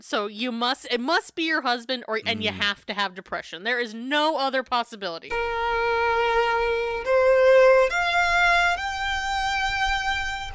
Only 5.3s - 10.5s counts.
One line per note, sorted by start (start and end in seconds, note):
5.30 7.04 A#4
7.04 7.89 C5
7.89 8.76 F5
8.76 10.50 G5